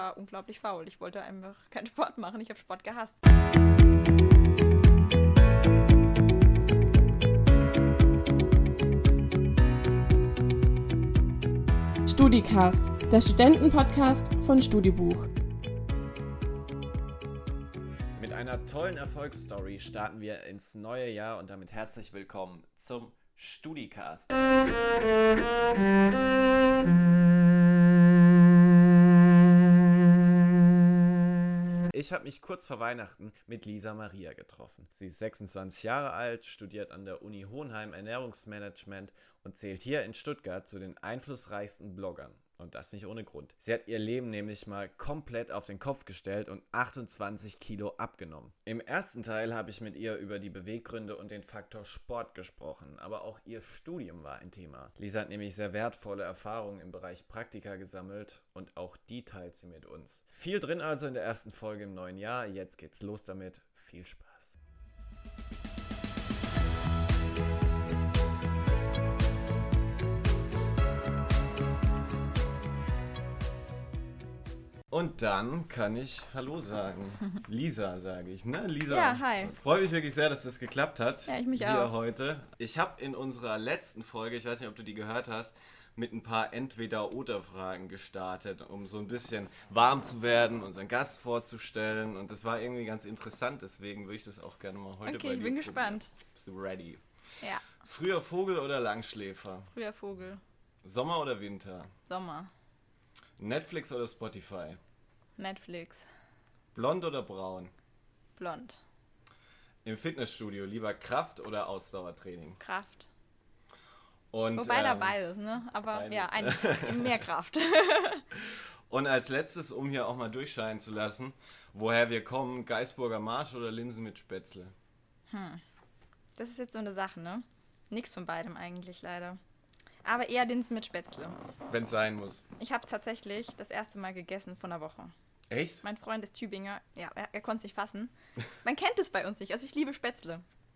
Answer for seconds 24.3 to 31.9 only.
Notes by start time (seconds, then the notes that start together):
24.30 C4
24.69 A#3
25.01 A3
25.39 A#3
25.76 G3
26.12 C4
26.84 F3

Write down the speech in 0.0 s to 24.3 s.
war unglaublich faul. Ich wollte einfach keinen Sport machen. Ich habe Sport gehasst. StudiCast, der Studentenpodcast von Studibuch. Mit einer tollen Erfolgsstory starten wir ins neue Jahr und damit herzlich willkommen zum StudiCast.